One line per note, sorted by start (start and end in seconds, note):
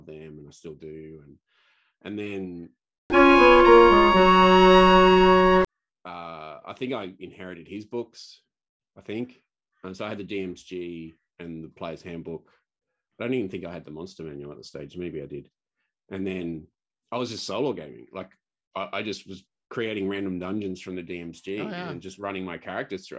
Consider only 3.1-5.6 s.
3.10 3.37 C#4
3.10 4.12 F4
3.10 5.65 C#5
3.10 3.62 G#5
3.37 3.63 B3
3.64 3.90 A#3
3.64 5.65 A#5
3.90 4.13 G#3
4.13 5.65 F#3
4.13 5.65 F#4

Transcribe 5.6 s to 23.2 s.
uh, I think I inherited his books, I think, and so I had the DMG and the Player's Handbook. I don't even think I had the Monster Manual at the stage. Maybe I did. And then I was just solo gaming. Like I, I just was creating random dungeons from the DMG oh, yeah. and just running my characters through.